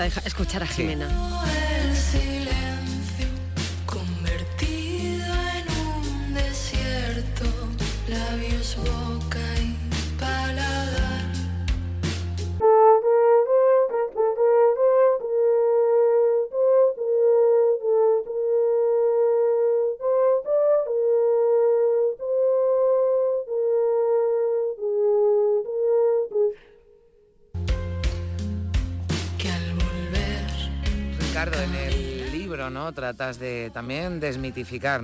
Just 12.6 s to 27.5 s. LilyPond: \new Staff \with { instrumentName = "horn" } { \time 4/4 \tempo 4 = 138 a'4 ais'4 c''4 ais'8 a'8 | ais'4 c''4 ais'2~ | ais'4 c''4 ais'2 | a'4 ais'2.~ |
ais'4 c''4 d''4 ais'4~ | ais'2 c''2~ | c''4 ais'2. | gis'2 ais'4. gis'8 | }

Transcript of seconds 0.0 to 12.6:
a escuchar a Jimena. convertido en un desierto, labios,